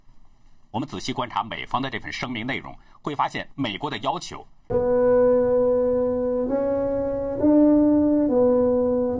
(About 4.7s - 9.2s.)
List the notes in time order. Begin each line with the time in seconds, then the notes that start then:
4.70 B3
6.48 C#4
7.40 D4
8.29 B3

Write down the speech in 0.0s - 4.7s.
我们仔细观察美方的这份声明内容，会发现美国的要求